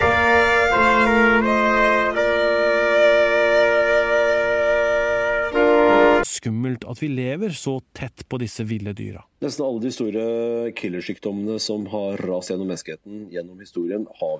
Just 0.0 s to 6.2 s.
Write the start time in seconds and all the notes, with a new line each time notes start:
0.00 A#3 A#4 D5 F5
0.70 A3 F4 C5
1.06 A#4
1.41 C5 D#5
2.15 A#3 A#4 D5
5.51 D4 F4 A#4
5.89 G#3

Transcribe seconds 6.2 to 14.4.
skummelt at vi lever så tett på disse ville dyra. Nesten alle de store killersykdommene som har rast gjennom menneskeheten gjennom historien, har